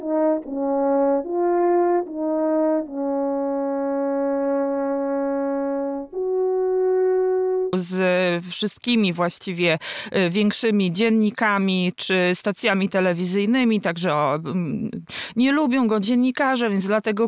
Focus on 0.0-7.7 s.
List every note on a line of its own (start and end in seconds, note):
0.00 0.41 D#4
0.45 1.24 C#4
1.24 2.05 F4
2.06 2.86 D#4
2.86 6.10 C#4
6.12 7.73 F#4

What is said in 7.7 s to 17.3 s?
z wszystkimi właściwie większymi dziennikami czy stacjami telewizyjnymi, także o, mm, nie lubią go dziennikarze, więc dlatego